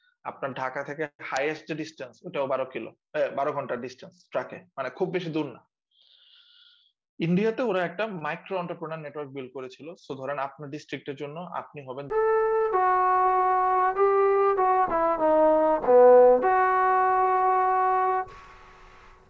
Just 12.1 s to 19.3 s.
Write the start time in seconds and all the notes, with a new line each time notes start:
12.10 A4
12.72 F#4
13.95 G4
14.57 F#4
14.89 E4
15.18 D#4
15.85 B3
16.42 F#4